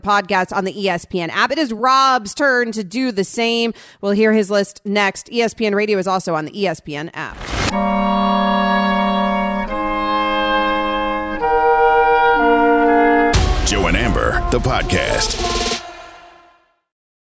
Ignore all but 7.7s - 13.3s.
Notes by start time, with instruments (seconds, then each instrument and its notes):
7.70 bassoon G3, clarinet A#3, oboe C#5, flute A#5
9.65 bassoon G#3, clarinet D#4, oboe C5, flute G#5
11.38 bassoon D#3, oboe A#4, flute G5
12.35 bassoon A#3, clarinet D4, flute F5
12.86 oboe G#4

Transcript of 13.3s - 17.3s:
Joe and Amber, the podcast.